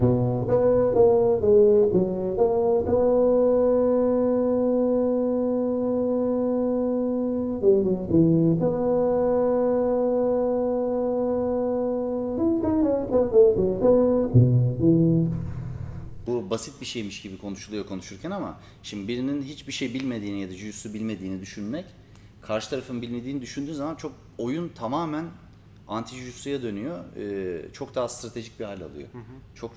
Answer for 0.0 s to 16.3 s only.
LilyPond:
\new Staff \with { instrumentName = "tuba" } { \time 4/4 \tempo 4 = 126 b,4 b4 ais4 gis4 | fis4 ais4 b2~ | b1~ | b1 |
g8 fis8 e4 b2~ | b1~ | b2 e'8 dis'8 cis'8 b8 | a8 fis8 b4 b,4 e4 | }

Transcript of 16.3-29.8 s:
bu basit bir şeymiş gibi konuşuluyor konuşurken ama şimdi birinin hiçbir şey bilmediğini ya da jiu bilmediğini düşünmek karşı tarafın bilmediğini düşündüğü zaman çok oyun tamamen anti jiu dönüyor. Ee, çok daha stratejik bir hal alıyor. Çok